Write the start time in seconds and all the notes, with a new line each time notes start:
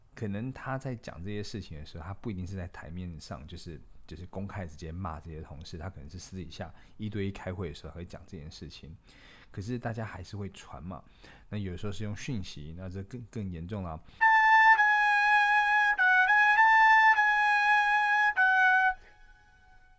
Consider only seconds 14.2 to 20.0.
14.20 A5
14.76 G#5
15.97 F#5
16.27 G#5
16.56 A5
17.15 G#5
18.36 F#5